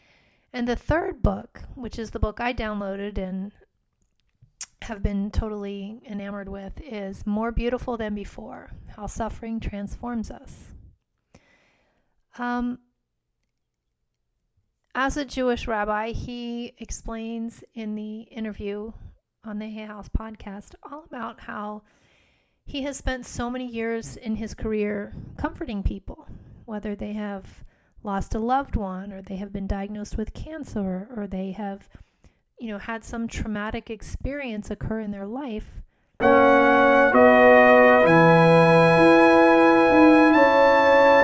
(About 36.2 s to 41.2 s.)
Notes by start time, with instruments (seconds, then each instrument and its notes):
36.20 tuba A#3, trombone C#4, horn C#5, trumpet F#5
37.11 tuba B3, trombone F#4, horn B4, trumpet D#5
38.02 tuba E3, trombone E4, trumpet G#5
38.96 tuba E4
39.89 tuba D#4
40.32 tuba C#4, horn C#5, trumpet A5